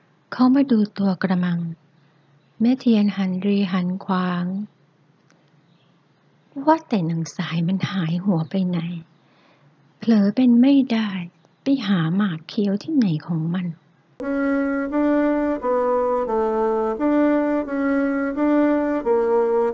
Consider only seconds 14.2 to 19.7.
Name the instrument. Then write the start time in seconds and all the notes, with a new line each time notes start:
bassoon
14.20 C#4
14.90 D4
15.61 B3
16.26 A3
16.98 D4
17.65 C#4
18.35 D4
19.04 A#3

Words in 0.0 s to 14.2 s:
เขามาดูตัวกระมังแม่เทียนหันรีหันขวางว่าแต่หนังสายมันหายหัวไปไหนเผลอเป็นไม่ได้ไปหาหมากเคี้ยวที่ไหนของมัน